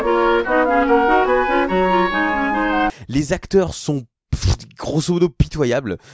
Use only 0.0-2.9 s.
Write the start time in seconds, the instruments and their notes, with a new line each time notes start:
0.00 bassoon A#3, clarinet F4, oboe A#4, flute C#5
0.43 bassoon B3, clarinet D#4, oboe F#4, flute D#5
0.65 clarinet C#4, oboe G#4, flute F5
0.86 bassoon A#3, oboe A#4, flute F#5
1.06 bassoon D#4, clarinet F#4
1.24 bassoon B3, oboe B4, flute G#5
1.48 bassoon C#4, clarinet F4
1.67 bassoon F#3, clarinet F#4, oboe C#5, flute A#5
1.88 clarinet F4
2.10 bassoon G#3, clarinet D#4, flute G#5
2.32 clarinet C#4
2.51 clarinet D#4, oboe C5
2.70 flute F#5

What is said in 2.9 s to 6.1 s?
Les acteurs sont grosso modo pitoyable.